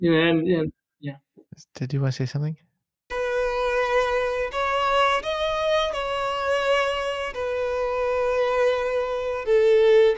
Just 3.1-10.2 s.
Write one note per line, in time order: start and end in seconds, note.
3.10 4.50 B4
4.51 5.22 C#5
5.22 5.92 D#5
5.92 7.34 C#5
7.34 9.45 B4
9.45 10.15 A4